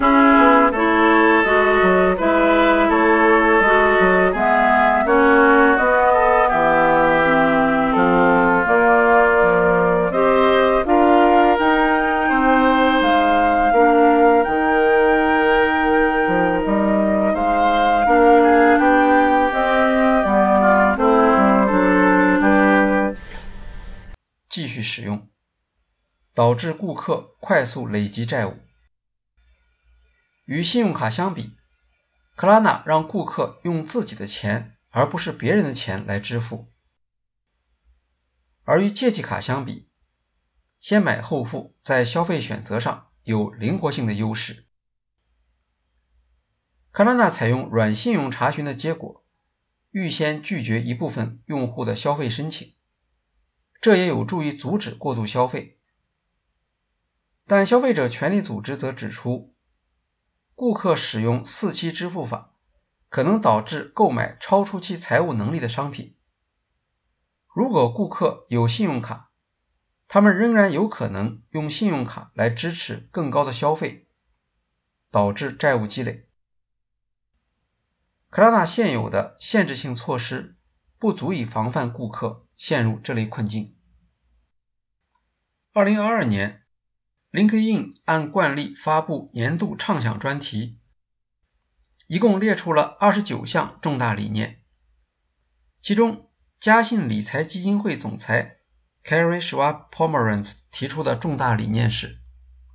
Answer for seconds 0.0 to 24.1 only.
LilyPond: <<
  \new Staff \with { instrumentName = "flute" } { \time 4/4 \tempo 4 = 83 gis'4 cis''4 dis''4 e''4 | cis''4 dis''4 e''4 cis''4 | dis''4 e''2 a'4 | d''2 dis''4 f''4 |
g''2 f''2 | g''2. dis''4 | f''2 g''4 dis''4 | d''4 c''2 b'4 | }
  \new Staff \with { instrumentName = "oboe" } { \time 4/4 e'4 a'2 b'4 | a'2 gis'4 fis'4~ | fis'8 a'8 g'2 f'4~ | f'2 c''4 ais'4~ |
ais'4 c''2 ais'4~ | ais'1 | c''4 ais'8 gis'8 g'2~ | g'8 f'8 e'4 a'4 g'4 | }
  \new Staff \with { instrumentName = "clarinet" } { \time 4/4 cis'4 e'4 fis'4 e'4~ | e'4 fis'4 b4 cis'4 | b2 c'2 | ais4 f4 g'4 f'4 |
dis'2. d'4 | dis'1~ | dis'4 d'2 c'4 | b4 c'4 d'2 | }
  \new Staff \with { instrumentName = "bassoon" } { \time 4/4 cis'8 b8 a4 gis8 fis8 gis4 | a4 gis8 fis8 gis4 ais4 | b4 e2 f4 | ais2 c'4 d'4 |
dis'4 c'4 gis4 ais4 | dis2~ dis8 f8 g4 | gis4 ais4 b4 c'4 | g4 a8 g8 fis4 g4 | }
>>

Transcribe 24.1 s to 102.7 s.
继续使用，导致顾客快速累积债务。与信用卡相比，克拉纳让顾客用自己的钱，而不是别人的钱来支付，而与借记卡相比，先买后付在消费选择上有灵活性的优势。卡拉纳采用软信用查询的结果，预先拒绝一部分用户的消费申请，这也有助于阻止过度消费。但消费者权利组织则指出。顾客使用四期支付法，可能导致购买超出其财务能力的商品。如果顾客有信用卡，他们仍然有可能用信用卡来支持更高的消费，导致债务积累。克拉纳现有的限制性措施不足以防范顾客陷入这类困境。二零二二年。LinkedIn 按惯例发布年度畅想专题，一共列出了二十九项重大理念。其中，嘉信理财基金会总裁 Carrie Schwab Pomeranz 提出的重大理念是：